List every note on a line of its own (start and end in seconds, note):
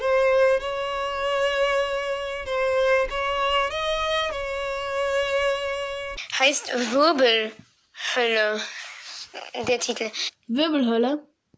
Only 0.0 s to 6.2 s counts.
0.00 0.60 C5
0.60 2.45 C#5
2.45 3.07 C5
3.10 3.70 C#5
3.70 4.31 D#5
4.31 6.16 C#5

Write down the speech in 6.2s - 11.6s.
heißt Wirbelhölle. Der Titel. Wirbelhölle?